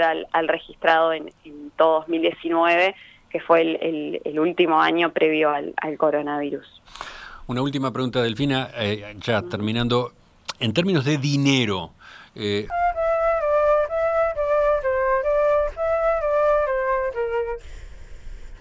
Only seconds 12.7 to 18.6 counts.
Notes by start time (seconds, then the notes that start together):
12.70 F5
12.94 E5
13.40 D5
13.88 E5
14.35 D5
14.82 C5
15.23 D5
15.76 E5
16.21 D5
16.66 C5
17.14 A#4